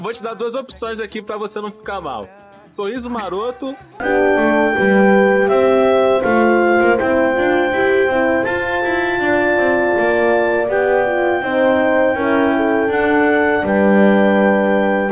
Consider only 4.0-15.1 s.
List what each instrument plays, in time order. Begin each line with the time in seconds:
4.00 double bass B3, horn D4 G4, clarinet G5
4.36 double bass A3, horn A4
4.75 double bass G3, horn G4 B4
5.48 double bass C4, horn C5, clarinet E5
6.22 double bass A3, horn F4, clarinet F5
6.80 double bass A#3
6.97 double bass C4, horn E4, clarinet G5
7.33 double bass D4, horn F4
7.72 double bass E4, horn G4
8.07 double bass C4, horn E4
8.43 double bass F4, horn F4, clarinet A5
8.83 double bass E4
9.19 double bass D4, horn D5
9.57 double bass C4
9.98 double bass A#3
10.68 double bass B3, horn G4, clarinet G5
11.05 horn F4
11.41 double bass C4, horn D#4 C5
12.14 double bass C#4, horn E4 A#4
12.56 horn A4
12.88 double bass D4, horn D4, clarinet F#5
13.62 double bass G3, horn B4, clarinet G5